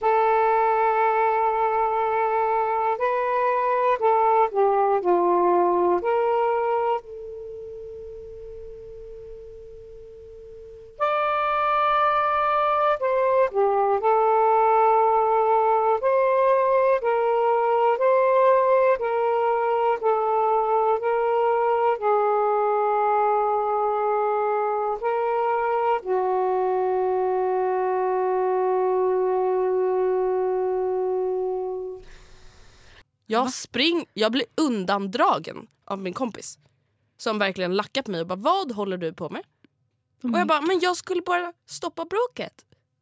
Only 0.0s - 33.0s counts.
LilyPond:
\new Staff \with { instrumentName = "saxophone" } { \time 4/4 \tempo 4 = 60 a'2. b'4 | a'8 g'8 f'4 ais'4 a'4~ | a'2. d''4~ | d''4 c''8 g'8 a'2 |
c''4 ais'4 c''4 ais'4 | a'4 ais'4 gis'2~ | gis'4 ais'4 fis'2~ | fis'1 | }